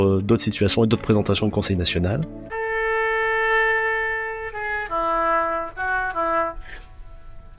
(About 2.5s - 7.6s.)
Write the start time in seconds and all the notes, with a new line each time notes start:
2.50 A4
4.52 G#4
4.89 E4
5.76 F#4
6.13 E4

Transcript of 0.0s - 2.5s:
euh, d'autres situations et d'autres présentations de Conseil national.